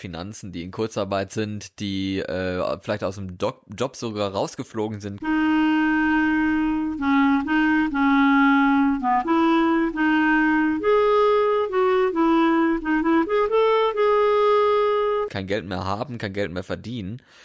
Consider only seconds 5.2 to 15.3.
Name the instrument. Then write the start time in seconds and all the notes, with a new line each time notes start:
clarinet
5.22 D#4
6.98 C#4
7.44 D#4
7.91 C#4
9.00 B3
9.24 E4
9.93 D#4
10.79 G#4
11.69 F#4
12.12 E4
12.81 D#4
13.02 E4
13.26 G#4
13.49 A4
13.94 G#4